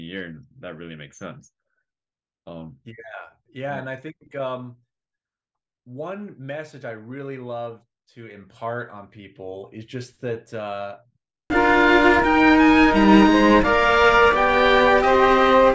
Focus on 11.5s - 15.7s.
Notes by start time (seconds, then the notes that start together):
11.50 D4 F4 A#4 F5
12.22 D#4 G5
12.58 G#5
12.93 G3 A#5
13.26 G#3 C5
13.62 A#3 A#4 D5 F5
14.33 B3 G4 G5
15.01 C4 C5 D#5